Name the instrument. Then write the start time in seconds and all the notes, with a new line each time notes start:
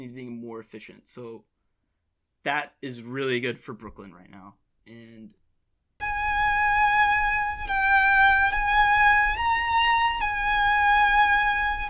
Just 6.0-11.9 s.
violin
6.00 G#5
7.67 G5
8.52 G#5
9.36 A#5
10.20 G#5